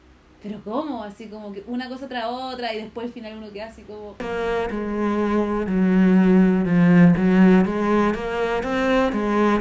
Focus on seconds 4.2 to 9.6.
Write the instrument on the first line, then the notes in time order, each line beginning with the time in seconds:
cello
4.20 A#3
4.70 G#3
5.66 F#3
6.65 F3
7.16 F#3
7.65 G#3
8.14 A#3
8.63 C4
9.12 G#3